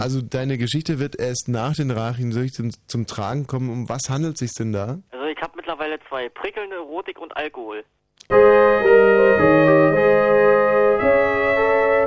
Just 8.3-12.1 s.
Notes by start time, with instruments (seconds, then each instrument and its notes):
8.30 tuba G#3, trombone G#4, horn C5, trumpet D#5
8.81 tuba G3, horn A#4, trombone A#4
9.15 horn C5
9.38 tuba D#3, trombone G#4, horn C#5
9.65 trombone G4
9.90 tuba G#3, trombone G#4, horn C5
10.98 tuba C#4, horn C#5, trumpet E5
11.56 trombone A4